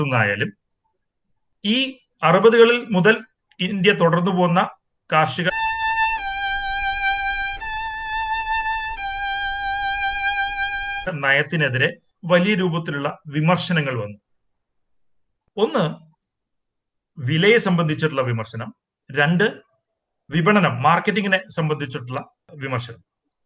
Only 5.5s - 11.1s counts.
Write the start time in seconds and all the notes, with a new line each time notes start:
5.50 A5
6.18 G5
7.60 A5
8.97 G5